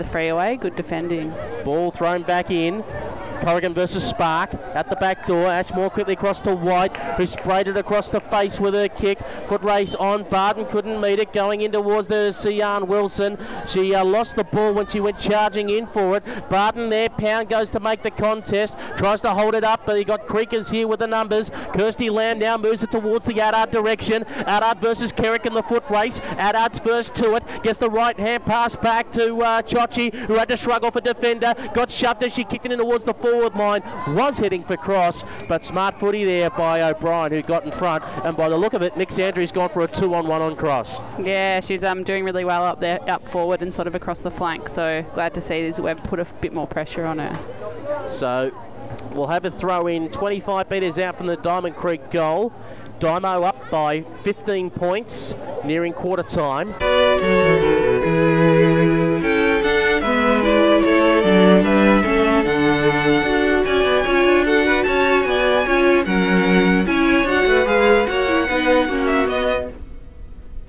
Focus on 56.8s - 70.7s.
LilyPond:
<<
  \new Staff \with { instrumentName = "violin" } { \time 4/4 \tempo 4 = 149 d''4 cis''4 b'2~ | b'2 g''4 fis''4 | e''4 d''4 cis''4 d''4 | e''2 fis''2~ |
fis''4 gis''2 fis''4 | a''4 gis''2 fis''4~ | fis''4 gis''4 fis''4 f''4 | fis''2~ fis''8 e''8 dis''4 | }
  \new Staff \with { instrumentName = "violin" } { \time 4/4 b'4 a'2 gis'4~ | gis'2 a'2 | b'2 a'2 | b'4 a'2.~ |
a'4 d''4 cis''4 a'8 b'8 | cis''4 d''4 cis''4 ais'4~ | ais'4 cis''4. b'4. | cis''4 b'4 fis'2 | }
  \new Staff \with { instrumentName = "viola" } { \time 4/4 fis'2. e'4~ | e'2. d'4 | b4 e'2 d'4~ | d'4 cis'4 d'2 |
fis'2 f'4 fis'4~ | fis'2 f'4 cis'4~ | cis'4 e'4 fis'4 gis'4 | fis'8 e'8 dis'4 cis'4 b4 | }
  \new Staff \with { instrumentName = "cello" } { \time 4/4 b4 fis8 e8 dis8 b,8 e4~ | e2 cis'4 d'4 | gis2 a4 fis4 | g4 a4 d2 |
d'4 cis'8 b8 cis'8 d'4. | cis'4 b4 cis'4 fis4~ | fis4 cis'4 d'8 a8 gis4 | ais4 b4 ais4 b4 | }
>>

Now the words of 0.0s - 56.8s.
the free away. Good defending. Ball thrown back in. Corrigan versus Spark at the back door. Ashmore quickly across to White, who sprayed it across the face with her kick. Foot race on. Barton couldn't meet it. Going in towards the Sian Wilson. She uh, lost the ball when she went charging in for it. Barton there. Pound goes to make the contest. Tries to hold it up, but he got Creakers here with the numbers. Kirsty Lamb now moves it towards the Adard direction. Adard versus Kerrick in the foot race. Adard's first to it. Gets the right hand pass back to uh, who had to struggle for defender. Got shoved as she kicked it in towards the forward line. Was heading for cross, but smart footy there by O'Brien, who got in front. And by the look of it, Mick Andrews' gone for a two-on-one on cross. Yeah, she's um, doing really well up there, up forward and sort of across the flank. So glad to see this. We've put a bit more pressure on her. So we'll have a throw in 25 metres out from the Diamond Creek goal. Dymo up by 15 points, nearing quarter time.